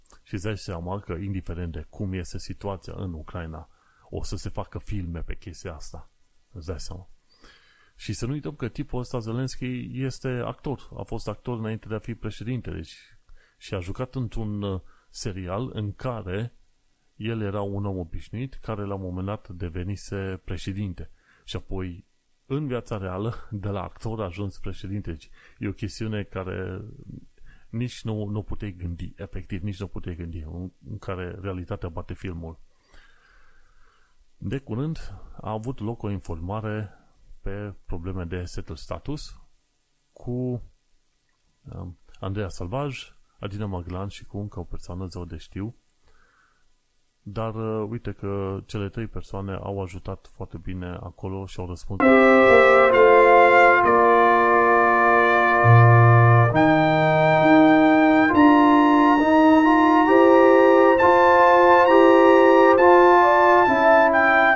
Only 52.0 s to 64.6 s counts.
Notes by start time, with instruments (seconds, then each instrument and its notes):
52.00 tuba C4, trombone G4, horn C5, trumpet E5
52.49 tuba A#3
52.90 tuba A3, trombone F4, trumpet F5
53.81 tuba A#3, horn A#4, trumpet D5
55.62 tuba A#2
56.51 tuba D#3, trombone D#4, trumpet G5
57.40 tuba D#4
58.28 tuba D4, trombone F4, trumpet A#5
59.19 trombone D#4, tuba D#4
59.64 trombone F4
60.06 tuba E4, trombone G4, horn C5
60.98 trombone F4, tuba F4, trumpet A5
61.85 tuba E4, trombone G4, trumpet A#5
62.77 tuba F4, trombone F4, trumpet A5
63.21 horn D5
63.67 tuba C#4, trombone E4, horn E5
64.12 trumpet G5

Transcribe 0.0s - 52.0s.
Și îți dai seama că, indiferent de cum este situația în Ucraina, o să se facă filme pe chestia asta. Îți dai seama. Și să nu uităm că tipul ăsta, Zelensky, este actor. A fost actor înainte de a fi președinte. Deci, și a jucat într-un uh, serial în care el era un om obișnuit care la un moment dat devenise președinte. Și apoi, în viața reală, de la actor a ajuns președinte. Deci, e o chestiune care nici nu, nu puteai gândi, efectiv, nici nu puteai gândi, în, în care realitatea bate filmul. De curând a avut loc o informare pe probleme de settle status cu um, Andreea Salvaj, Adina Maglan și cu încă o persoană, zău de știu, dar uh, uite că cele trei persoane au ajutat foarte bine acolo și au răspuns